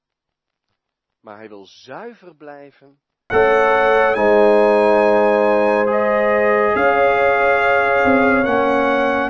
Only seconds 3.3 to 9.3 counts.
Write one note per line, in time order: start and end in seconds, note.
3.30 4.16 A3
3.30 4.15 A4
3.30 4.17 C#5
3.30 4.14 F#5
4.14 6.73 G#3
4.14 5.86 D#4
4.14 6.74 C5
4.14 5.86 G#5
5.86 8.43 G#4
5.86 6.75 D#5
6.75 8.04 C#4
6.75 9.29 C#5
6.75 8.44 F5
8.04 8.45 C4
8.44 9.29 A#3
8.44 9.29 C#4
8.44 9.29 F#5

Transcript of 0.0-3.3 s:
Maar hij wil zuiver blijven